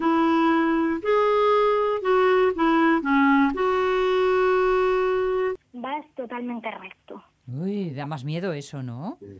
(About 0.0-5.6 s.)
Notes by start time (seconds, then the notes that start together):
0.00 E4
1.02 G#4
2.01 F#4
2.55 E4
3.01 C#4
3.53 F#4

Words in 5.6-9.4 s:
vas totalmente recto. Uy, da más miedo eso, ¿no?